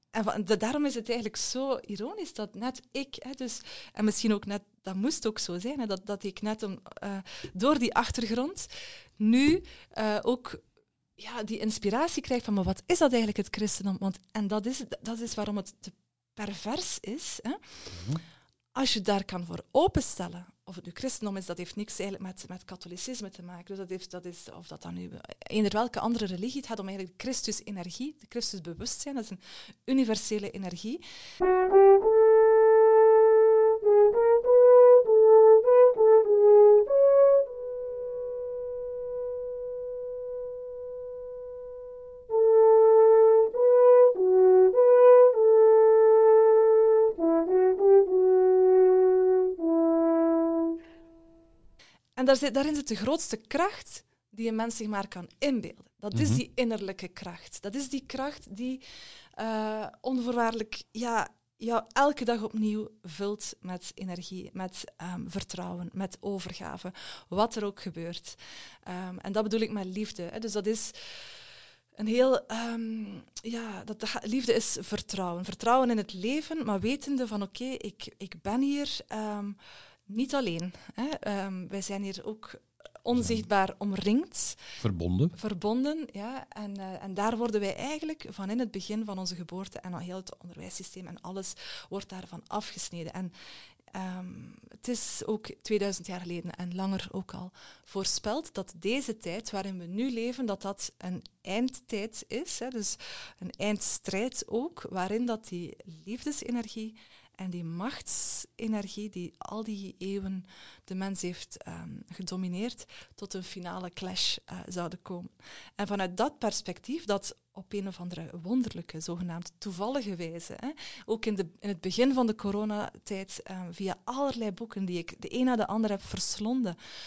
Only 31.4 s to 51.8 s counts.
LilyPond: \new Staff \with { instrumentName = "horn" } { \time 4/4 \tempo 4 = 99 fis'8 g'8 a'2. | gis'8 ais'8 b'4 a'4 b'8 a'8 | gis'4 cis''4 b'2~ | b'1~ |
b'2 a'2 | b'4 fis'4 b'4 a'4~ | a'2 e'8 fis'8 g'8 fis'8~ | fis'2 e'2 | }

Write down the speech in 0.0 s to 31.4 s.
en daarom is het eigenlijk zo ironisch dat net ik, hè, dus, en misschien ook net, dat moest ook zo zijn, hè, dat, dat ik net om, uh, door die achtergrond nu uh, ook ja, die inspiratie krijg van, maar wat is dat eigenlijk het christendom? Want, en dat is, dat is waarom het te pervers is. Hè. Mhm als je daar kan voor openstellen, of het nu christendom is, dat heeft niks eigenlijk met, met katholicisme te maken. Dus dat heeft, dat is, of dat dan nu eender welke andere religie, het gaat om eigenlijk Christus-energie, de Christus-bewustzijn, dat is een universele energie.